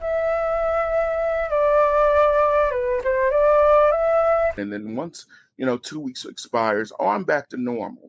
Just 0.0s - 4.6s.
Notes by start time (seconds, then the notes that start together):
0.00 E5
1.50 D5
2.71 B4
3.04 C5
3.30 D5
3.91 E5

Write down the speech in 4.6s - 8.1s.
And then once, you know, two weeks expires, oh, I'm back to normal.